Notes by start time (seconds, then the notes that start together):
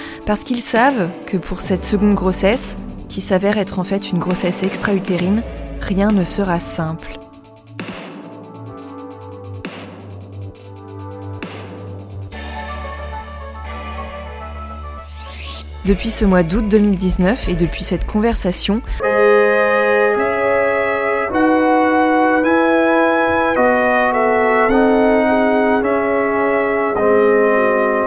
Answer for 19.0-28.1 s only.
19.00 G#3 G#4 C5 D#5
20.16 C#4 C#5 E5
21.29 D#4 F#4 B4 F#5
22.43 E4 G#5
23.55 B3 F#4 D#5
24.12 A4 E5
24.67 C4 D#4 F#5
25.28 G#4
25.81 C#4 E5
26.95 G#3 C4 D#5
27.54 F#4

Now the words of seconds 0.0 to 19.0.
parce qu'ils savent que pour cette seconde grossesse, qui s'avère être en fait une grossesse extra-utérine, rien ne sera simple. Depuis ce mois d'août 2019 et depuis cette conversation